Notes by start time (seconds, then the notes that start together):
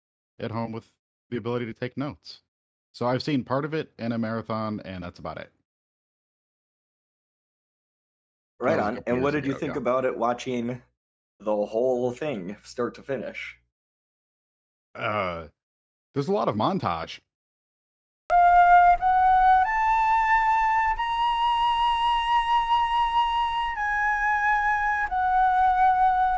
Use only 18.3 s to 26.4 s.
18.30 F5
18.99 F#5
19.64 A5
20.96 A#5
23.75 G#5
25.09 F#5